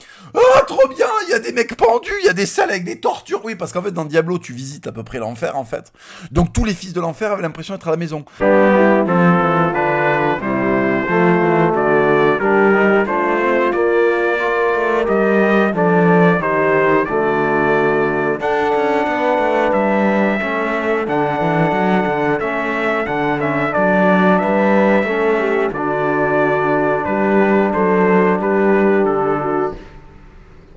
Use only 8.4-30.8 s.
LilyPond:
<<
  \new Staff \with { instrumentName = "trumpet" } { \time 4/4 \tempo 4 = 90 g'4 a'4 b'4 c''4~ | c''4 d''4 ais'4 c''4 | d''2 dis''4 d''4 | c''4 d''2 fis''4~ |
fis''4 e''2 fis''4~ | fis''4 e''4 fis''8 e''8 d''4 | e''2 d''2 | b'4 c''4 b'4 a'4 | }
  \new Staff \with { instrumentName = "horn" } { \time 4/4 d'8 e'8 f'2 e'4 | f'4 fis'4 g'4 f'4~ | f'4 ais'2 a'4 | g'4 fis'2 a'4 |
b'2 a'2~ | a'1 | b'4 a'8 g'8 fis'2 | g'4 a'4 g'4. fis'8 | }
  \new Staff \with { instrumentName = "trombone" } { \time 4/4 b4 c'4 d'4 g4 | a2 d'8 dis'8 d'8 c'8 | ais4 f'4 g'4 d'4 | dis'4 a2 d'4~ |
d'2 cis'4 d'4~ | d'4 cis'4 d'8 cis'8 d'4~ | d'4 cis'4 d'2~ | d'1 | }
  \new Staff \with { instrumentName = "cello" } { \time 4/4 g4 f8 e8 d4 c4 | f8 e8 d4 g4 a4 | ais4. a8 g4 f4 | dis4 d2 d'8 cis'8 |
b8 a8 g4 a4 d8 e8 | fis8 d8 a4 d4 fis4 | g4 a4 d2 | g4 fis4 g4 d4 | }
>>